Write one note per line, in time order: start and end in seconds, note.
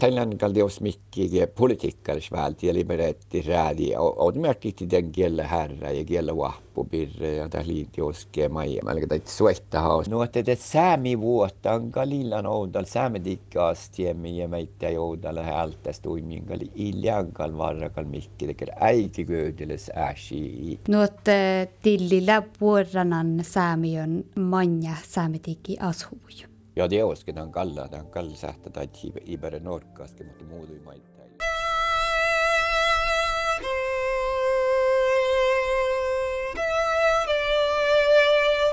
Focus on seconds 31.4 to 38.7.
31.40 33.60 E5
33.62 36.55 C5
36.56 37.26 E5
37.26 38.73 D5